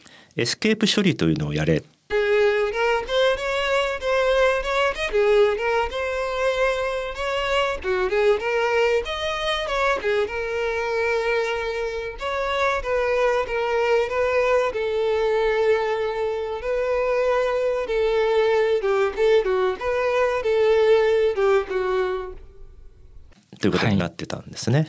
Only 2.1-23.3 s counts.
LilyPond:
\new Staff \with { instrumentName = "violin" } { \time 4/4 \tempo 4 = 95 gis'4 ais'8 c''8 cis''4 c''4 | cis''8 dis''16 gis'8. ais'8 c''2 | cis''4 fis'8 gis'8 ais'4 dis''4 | cis''8 gis'8 ais'2. |
cis''4 b'4 ais'4 b'4 | a'2. b'4~ | b'4 a'4. g'8 a'8 fis'8 | b'4 a'4. g'8 fis'4 | }